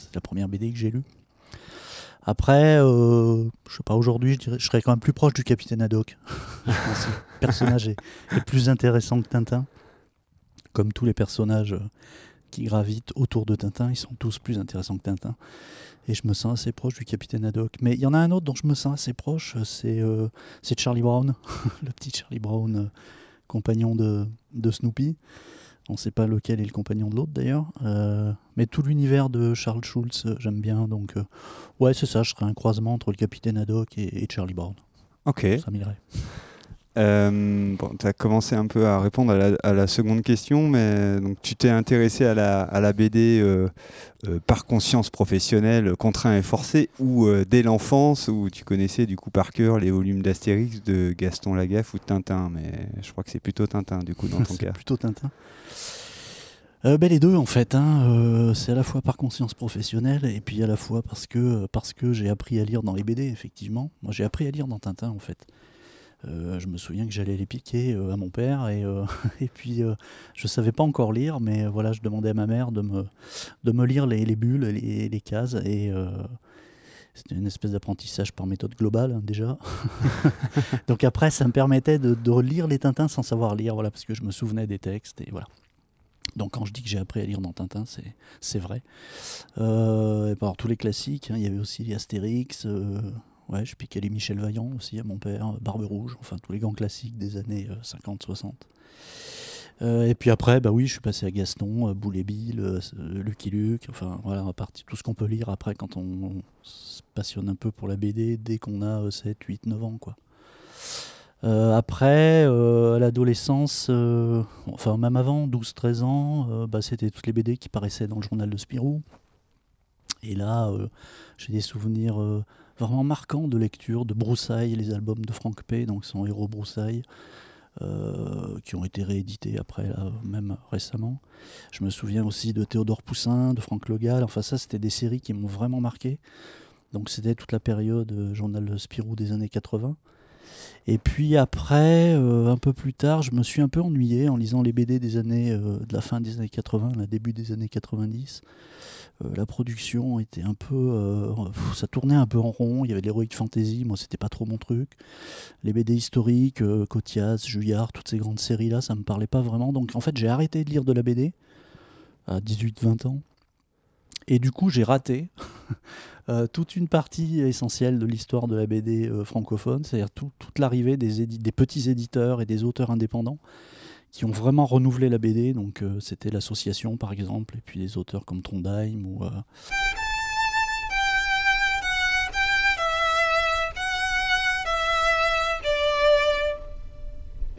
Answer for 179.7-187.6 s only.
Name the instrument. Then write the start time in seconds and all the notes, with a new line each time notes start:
violin
179.70 G5
179.96 A5
180.89 G5
181.81 F#5
182.33 G5
182.77 E5
183.75 F#5
184.65 E5
185.63 D5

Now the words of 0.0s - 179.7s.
C'est la première BD que j'ai lue. Après, euh, je sais pas, aujourd'hui, je, dirais- je serais quand même plus proche du Capitaine Haddock. Le personnage est, est plus intéressant que Tintin. Comme tous les personnages euh, qui gravitent autour de Tintin, ils sont tous plus intéressants que Tintin. Et je me sens assez proche du Capitaine Haddock. Mais il y en a un autre dont je me sens assez proche, c'est Charlie Brown, le petit Charlie Brown, compagnon de, de Snoopy. On ne sait pas lequel est le compagnon de l'autre d'ailleurs. Euh, mais tout l'univers de Charles Schulz, euh, j'aime bien. Donc, euh, ouais, c'est ça, je serais un croisement entre le Capitaine Haddock et, et Charlie Brown. Ok. Ça m'irait. Euh, bon, tu as commencé un peu à répondre à la, à la seconde question, mais donc, tu t'es intéressé à la, à la BD euh, euh, par conscience professionnelle, contraint et forcé, ou euh, dès l'enfance, où tu connaissais du coup par cœur les volumes d'Astérix de Gaston Lagaffe ou de Tintin, mais je crois que c'est plutôt Tintin du coup dans ton cas. plutôt Tintin. Ben, les deux en fait, hein, c'est à la fois par conscience professionnelle et puis à la fois parce que, parce que j'ai appris à lire dans les BD effectivement. Moi j'ai appris à lire dans Tintin en fait. Euh, je me souviens que j'allais les piquer euh, à mon père et, euh, puis je savais pas encore lire mais voilà je demandais à ma mère de me, de me lire les, les bulles, les, les cases et c'était une espèce d'apprentissage par méthode globale hein, déjà. Donc après ça me permettait de, lire les Tintins sans savoir lire voilà parce que je me souvenais des textes et voilà. Donc quand je dis que j'ai appris à lire dans Tintin, c'est, vrai. Et par tous les classiques, hein, il y avait aussi les Astérix, ouais, je piquais les Michel Vaillant aussi à mon père, Barbe Rouge, enfin tous les grands classiques des années 50-60. Euh, et puis après, bah oui, je suis passé à Gaston, euh, Boule euh, euh, Lucky Luke, enfin voilà, à partir tout ce qu'on peut lire après quand on, se passionne un peu pour la BD dès qu'on a euh, 7, 8, 9 ans, quoi. Euh, après, euh, à l'adolescence, euh, enfin même avant, 12-13 ans, euh, bah, c'était toutes les BD qui paraissaient dans le journal de Spirou. Et là, euh, j'ai des souvenirs euh, vraiment marquants de lecture de Broussailles, les albums de Franck P, donc son héros Broussailles, euh, qui ont été réédités après, là, même récemment. Je me souviens aussi de Théodore Poussin, de Franck Le Gall, enfin ça, c'était des séries qui m'ont vraiment marqué. Donc c'était toute la période euh, journal Spirou des années 80. Et puis après, euh, un peu plus tard, je me suis un peu ennuyé en lisant les BD des années, euh, de la fin des années 80, la début des années 90. Euh, la production était un peu, ça tournait un peu en rond. Il y avait de l'heroic fantasy, moi c'était pas trop mon truc. Les BD historiques, Cotias, Juillard, toutes ces grandes séries là, ça me parlait pas vraiment. Donc en fait, j'ai arrêté de lire de la BD à 18-20 ans. Et du coup, j'ai raté toute une partie essentielle de l'histoire de la BD euh, francophone, c'est-à-dire tout- toute l'arrivée des, petits éditeurs et des auteurs indépendants qui ont vraiment renouvelé la BD. Donc, euh, c'était l'association, par exemple, et puis des auteurs comme Trondheim ou, euh,